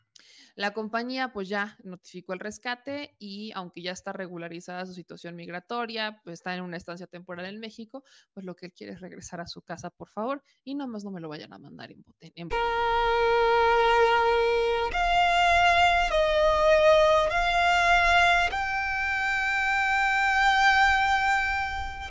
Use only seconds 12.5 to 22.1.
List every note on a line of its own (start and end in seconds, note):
12.51 14.91 A#4
14.93 16.10 F5
16.10 17.29 D#5
17.29 18.49 F5
18.51 22.10 G5